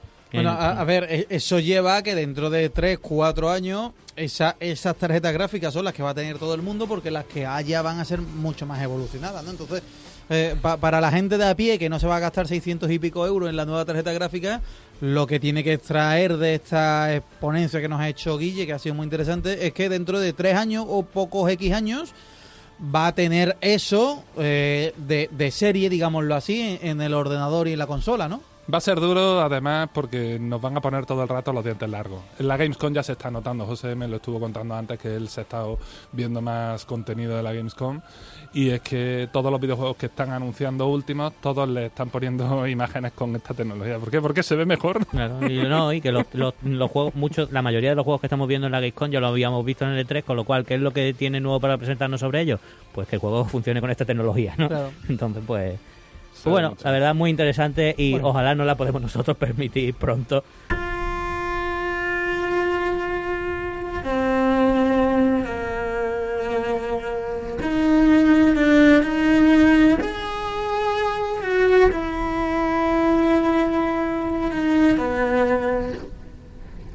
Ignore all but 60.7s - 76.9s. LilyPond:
\new Staff \with { instrumentName = "cello" } { \time 4/4 \tempo 4 = 126 f'1~ | f'2. c'4~ | c'2 ais2~ | ais2~ ais8 dis'4.~ |
dis'8 d'4 dis'2 gis'8~ | gis'2~ gis'8 fis'4 e'8~ | e'1~ | e'4 dis'4 b2 | }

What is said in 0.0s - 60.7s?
Bueno, a, a ver, e- eso lleva a que dentro de 3, 4 años esa, esas tarjetas gráficas son las que va a tener todo el mundo porque las que haya van a ser mucho más evolucionadas, ¿no? Entonces, eh, pa- para la gente de a pie que no se va a gastar 600 y pico euros en la nueva tarjeta gráfica, lo que tiene que extraer de esta exponencia que nos ha hecho Guille, que ha sido muy interesante, es que dentro de 3 años o pocos X años va a tener eso eh, de, de serie, digámoslo así, en, en el ordenador y en la consola, ¿no? Va a ser duro, además, porque nos van a poner todo el rato los dientes largos. En la Gamescom ya se está notando, José me lo estuvo contando antes que él se ha estado viendo más contenido de la Gamescom, y es que todos los videojuegos que están anunciando últimos, todos le están poniendo imágenes con esta tecnología. ¿Por qué? Porque se ve mejor. Claro, y, no, y que los, los, los juegos, muchos, la mayoría de los juegos que estamos viendo en la Gamescom ya lo habíamos visto en el E3, con lo cual, ¿qué es lo que tiene nuevo para presentarnos sobre ello? Pues que el juego funcione con esta tecnología, ¿no? Claro. Entonces, pues, bueno, mucho. la verdad muy interesante y Bueno. ojalá no la podemos nosotros permitir pronto